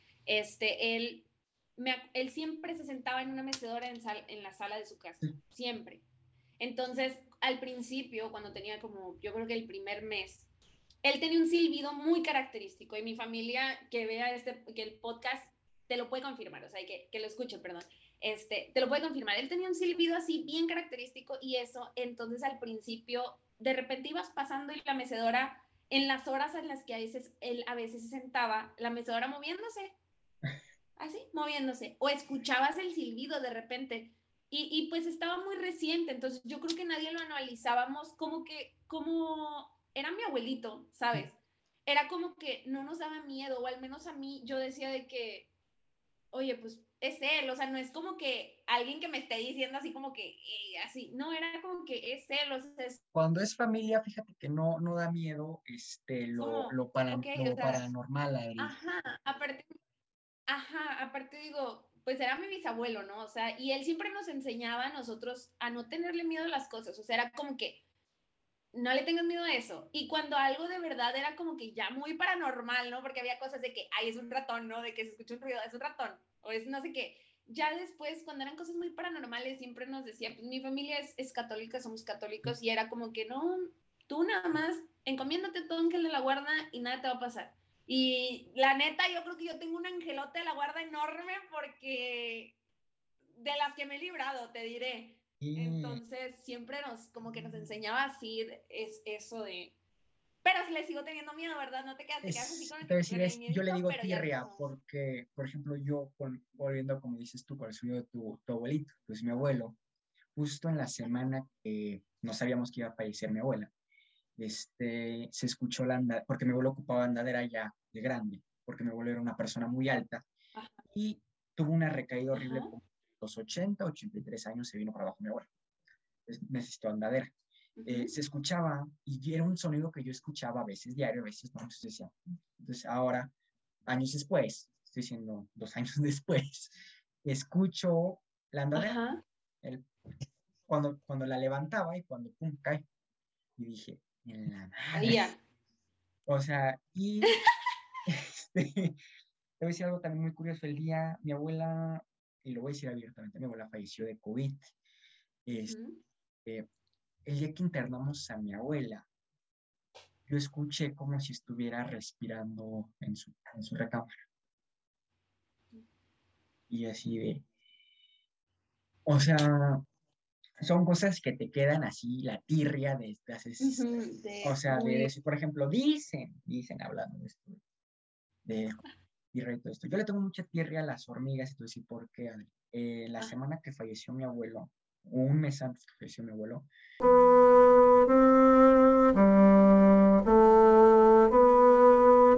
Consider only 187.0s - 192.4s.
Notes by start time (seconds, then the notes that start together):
187.00 B3
188.06 C4
189.14 G3
190.25 A3
191.30 B3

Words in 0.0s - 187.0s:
este, él, me, él siempre se sentaba en una mecedora en, sal, en la sala de su casa, siempre. Entonces, al principio, cuando tenía como, yo creo que el primer mes, él tenía un silbido muy característico y mi familia que vea este, que el podcast te lo puede confirmar, o sea, que, que lo escuche, perdón, este, te lo puede confirmar. Él tenía un silbido así bien característico y eso, entonces al principio, de repente ibas pasando y la mecedora, en las horas en las que a veces él a veces se sentaba, la mecedora moviéndose, así, moviéndose, o escuchabas el silbido de repente. Y, pues estaba muy reciente, entonces yo creo que nadie lo analizábamos como que, como era mi abuelito, ¿sabes? Era como que no nos daba miedo, o al menos a mí yo decía de que, oye, pues es él, o sea, no es como que alguien que me esté diciendo así como que, eh, así, no, era como que es él, o sea, es... Cuando es familia, fíjate que no, no da miedo, este, lo, lo, para, paranormal. Ajá, aparte, ajá, aparte digo, pues era mi bisabuelo, ¿no? O sea, y él siempre nos enseñaba a nosotros a no tenerle miedo a las cosas, o sea, era como que no le tengas miedo a eso. Y cuando algo de verdad era como que ya muy paranormal, ¿no? Porque había cosas de que, ay, es un ratón, ¿no? De que se escucha un ruido, es un ratón, o es no sé qué. Ya después, cuando eran cosas muy paranormales, siempre nos decía, pues mi familia es, es católica, somos católicos, y era como que no, tú nada más encomiéndate todo ángel de la guarda y nada te va a pasar. Y la neta, yo creo que yo tengo un angelote de la guarda enorme porque de las que me he librado, te diré. Entonces, siempre nos, como que nos enseñaba así, es eso de... Pero si le sigo teniendo miedo, ¿verdad? No te quedas, te quedas así con el, Yo le digo tierra porque, por ejemplo, yo, volviendo como dices tú, con el suyo de tu, tu abuelito, pues mi abuelo, justo en la semana que no sabíamos que iba a fallecer mi abuela, este, se escuchó la andadera, porque mi abuelo ocupaba andadera ya de grande, porque mi abuelo era una persona muy alta y tuvo una recaída horrible con los 80, 83 años se vino para abajo mi abuelo. necesitó andadera. Eh, se escuchaba y era un sonido que yo escuchaba a veces diario, a veces no, entonces decía, entonces ahora, años después, estoy diciendo dos años después, escucho la andadera, el, cuando, cuando la levantaba y cuando pum, cae. Y dije, en la madre. O sea, y este, te voy a decir algo también muy curioso. El día, mi abuela, y lo voy a decir abiertamente, mi abuela falleció de COVID. Este, el día que internamos a mi abuela, yo escuché como si estuviera respirando en su, en su recámara. Y así de, o sea, son cosas que te quedan así, la tirria de estas, o sea, de eso, por ejemplo, dicen, dicen hablando de esto, de tirria y todo esto. Yo le tengo mucha tirria a las hormigas y todo eso, porque eh, la ah. semana que falleció mi abuelo, un mes antes que falleció mi abuelo,